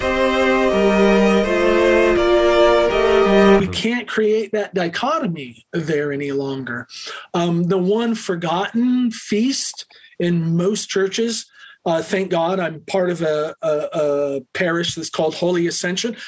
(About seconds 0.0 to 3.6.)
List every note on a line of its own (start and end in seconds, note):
0.00 0.72 C4
0.00 1.44 G4
0.00 0.70 C5
0.00 2.16 D#5
0.71 1.43 G3
0.71 1.43 A#4
1.43 2.15 A3
1.43 2.88 F4
1.43 2.16 C5
2.16 2.88 A#3
2.16 3.60 A#4
2.16 2.89 D5
2.88 3.25 A3
2.88 3.60 G4
2.88 3.60 D#5
3.25 3.60 G3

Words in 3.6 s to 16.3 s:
We can't create that dichotomy there any longer. Um, the one forgotten feast in most churches uh, thank God I'm part of a, a, a, parish that's called Holy Ascension.